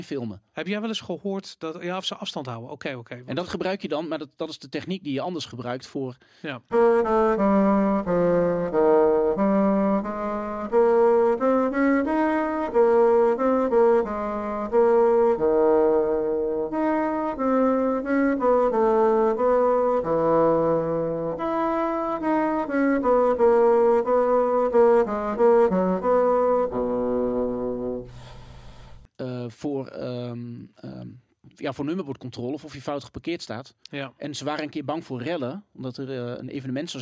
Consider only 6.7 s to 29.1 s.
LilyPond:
\new Staff \with { instrumentName = "bassoon" } { \time 4/4 \tempo 4 = 90 ais8 a8 g4 f4 dis4 | g4 gis4 ais4 c'8 cis'8 | dis'4 ais4 c'8 ais8 gis4 | ais4 dis2 dis'4 |
c'4 cis'8 b8 a4 b4 | e2 e'4~ e'16 dis'8. | cis'8 b8 ais4 b4 ais8 gis8 | ais8 fis8 b4 b,2 | }